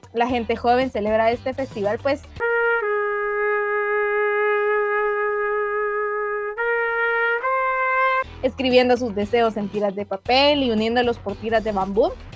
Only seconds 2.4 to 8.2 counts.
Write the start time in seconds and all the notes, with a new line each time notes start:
2.40 A#4
2.82 G#4
6.57 A#4
7.42 C5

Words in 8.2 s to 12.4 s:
escribiendo sus deseos en tiras de papel y uniéndolos por tiras de bambú